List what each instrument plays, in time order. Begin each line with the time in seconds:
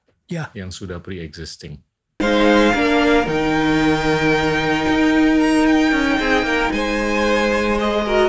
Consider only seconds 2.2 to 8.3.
2.20 cello G#3, viola D#4, violin C5 F5
2.72 cello A#3, viola D4, violin A#4
3.25 cello D#3, viola D#4, violin G5
4.88 cello D#4
5.39 violin A#5
5.66 violin G5
5.92 cello C#4
6.19 cello C4, violin G#4
6.42 cello A#3, violin A#4
6.71 cello G#3, violin C5 G#5
7.78 viola G#4, violin D#5
8.06 viola F#4, violin A#4